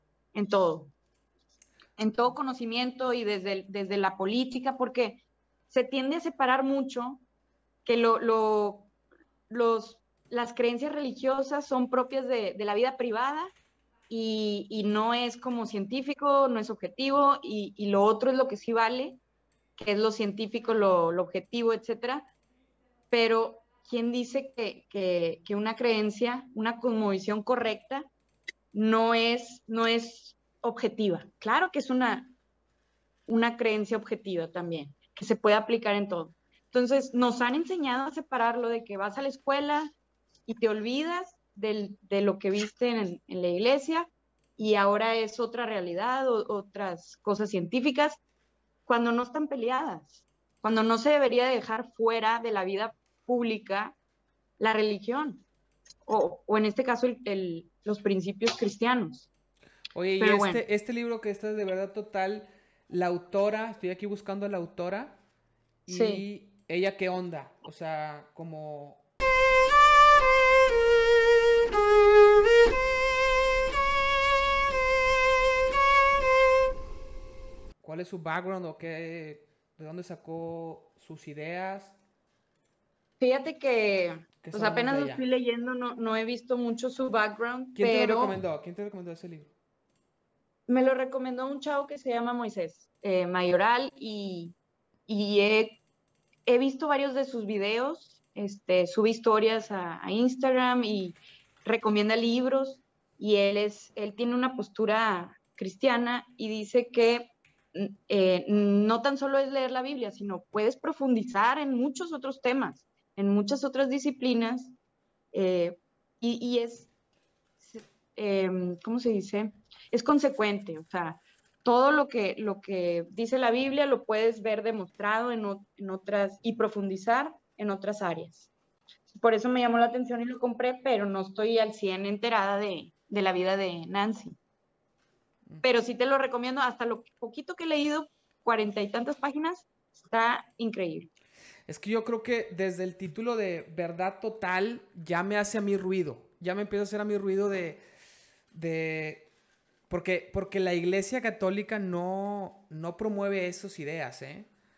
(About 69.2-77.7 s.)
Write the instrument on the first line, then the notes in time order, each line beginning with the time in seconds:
viola
69.20 C5
69.69 D5
70.20 C5
70.69 A#4
71.72 G#4
72.45 A#4
72.71 C5
73.72 C#5
74.71 C5
75.72 C#5
76.21 C5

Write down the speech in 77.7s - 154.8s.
¿cuál es su background o qué, de dónde sacó sus ideas? Fíjate que pues apenas lo estoy leyendo, no, no, he visto mucho su background. ¿Quién te lo recomendó? ¿Quién te recomendó ese libro? Me lo recomendó un chavo que se llama Moisés eh, Mayoral y, y he, he, visto varios de sus videos, este, sube historias a, Instagram y recomienda libros y él, es, él tiene una postura cristiana y dice que eh, no tan solo es leer la Biblia, sino puedes profundizar en muchos otros temas en muchas otras disciplinas eh, y, es, em, ¿cómo se dice? Es consecuente, o sea, todo lo que, lo que dice la Biblia lo puedes ver demostrado en, otras y profundizar en otras áreas. Por eso me llamó la atención y lo compré, pero no estoy al 100 enterada de, de la vida de Nancy. Pero sí te lo recomiendo, hasta lo poquito que he leído, cuarenta y tantas páginas, está increíble. Es que yo creo que desde el título de Verdad Total ya me hace a mí ruido. Ya me empieza a hacer a mí ruido de. de porque, porque la Iglesia Católica no, no promueve esas ideas, ¿eh?